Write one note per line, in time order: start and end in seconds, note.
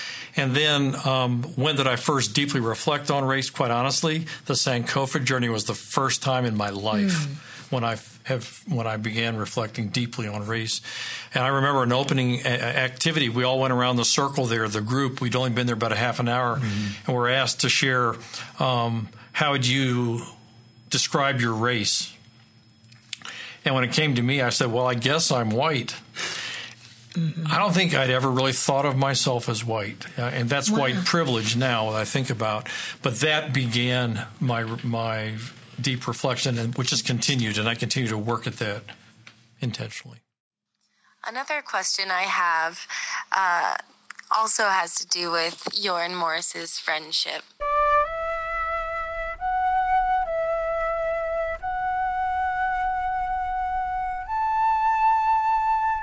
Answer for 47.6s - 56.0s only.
47.60 48.04 D5
48.04 49.37 E5
49.38 50.25 F#5
50.25 51.58 E5
51.60 54.26 F#5
54.26 56.03 A5